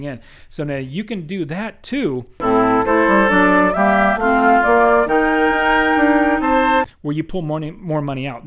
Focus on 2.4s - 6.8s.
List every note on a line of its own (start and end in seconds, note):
2.40 2.84 A2
2.40 2.85 C4
2.40 2.84 E4
2.40 2.85 A4
2.84 3.07 A3
2.84 3.27 E4
2.84 3.74 A4
2.84 3.29 C5
3.07 3.29 G3
3.27 3.74 F#3
3.27 3.72 D4
3.27 3.73 D5
3.73 4.15 G3
3.73 4.19 A#3
3.73 4.19 G4
3.73 4.17 E5
4.15 4.60 A3
4.15 4.63 C4
4.15 5.07 F4
4.15 4.63 F5
4.63 5.06 A#3
4.63 5.07 D5
5.06 5.50 D#3
5.06 6.83 D#4
5.06 6.40 A#4
5.06 6.40 G5
5.50 5.94 D#4
5.96 6.40 D4
6.40 6.84 C4
6.40 6.84 C5
6.40 6.84 A5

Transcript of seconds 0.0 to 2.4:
in. So now you can do that too,